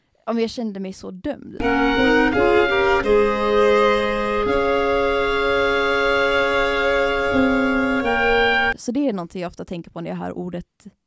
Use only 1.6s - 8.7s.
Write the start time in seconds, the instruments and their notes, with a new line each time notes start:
1.60 tuba A#3, clarinet C#4, violin A#4, oboe F#5
1.97 tuba C4, clarinet D#4
2.31 tuba C#4, clarinet F4, violin G#4, oboe F5
2.67 clarinet G4, violin A#4
3.03 tuba G#3, clarinet G#4, violin C5, oboe D#5
4.45 tuba C#4, violin C#5, oboe F5
7.32 tuba C4
8.02 tuba A#3, clarinet A#4, oboe G5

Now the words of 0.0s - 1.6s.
om jag kände mig så dömd.